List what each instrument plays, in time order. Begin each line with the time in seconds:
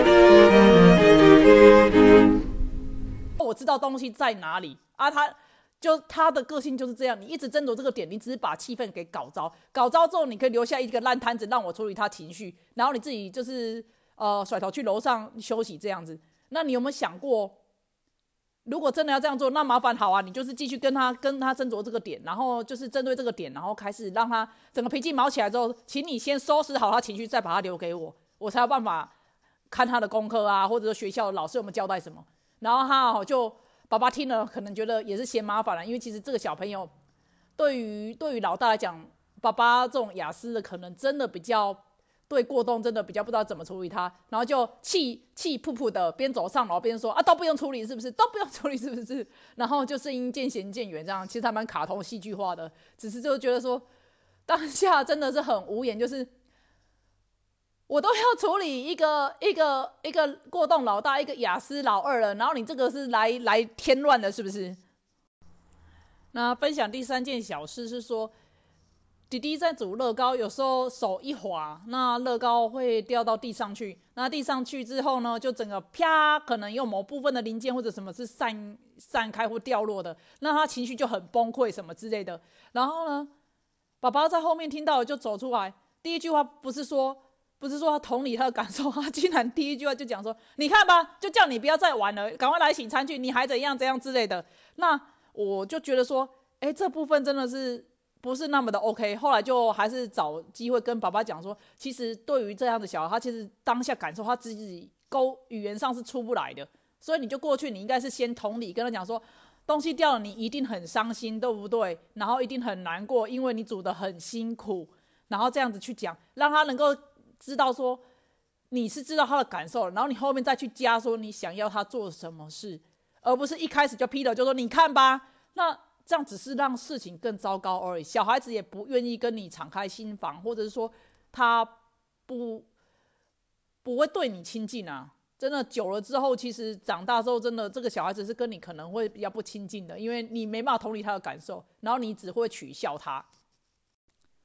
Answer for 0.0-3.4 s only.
0.00 viola F4, violin A#4 D5
0.08 cello A#3
0.28 cello G#3
0.50 cello G3, viola A#3, violin D#5
0.73 cello F3
0.97 cello D#3, viola D#4, violin G#4
1.20 violin G4
1.42 cello G#3, violin G#4 C5
1.91 cello G#2, viola C4, violin D#4 G#4